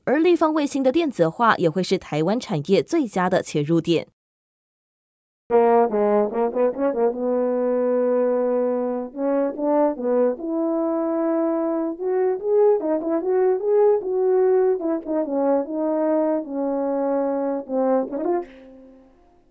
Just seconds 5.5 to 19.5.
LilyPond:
\new Staff \with { instrumentName = "horn" } { \time 4/4 \tempo 4 = 148 ais4 gis4 ais8 b8 cis'8 ais8 | b1~ | b4 cis'4 d'4 b4 | e'1 |
fis'4 gis'4 dis'8 e'8 fis'4 | gis'4 fis'2 e'8 dis'8 | cis'4 dis'2 cis'4~ | cis'2 c'4 cis'16 dis'16 f'8 | }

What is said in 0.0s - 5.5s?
而立方卫星的电子化也会是台湾产业最佳的切入点。